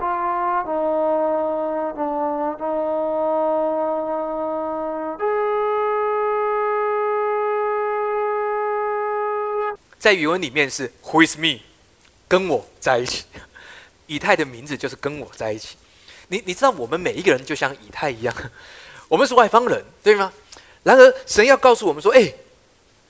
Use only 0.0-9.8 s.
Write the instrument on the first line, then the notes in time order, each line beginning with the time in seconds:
trombone
0.00 F4
0.65 D#4
1.94 D4
2.58 D#4
5.18 G#4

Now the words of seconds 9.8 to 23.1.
在原文里面是 Who is me？跟我在一起。以太的名字就是跟我在一起。你你知道，我们每一个人就像以太一样，我们是外邦人，对吗？然而，神要告诉我们说：，哎。”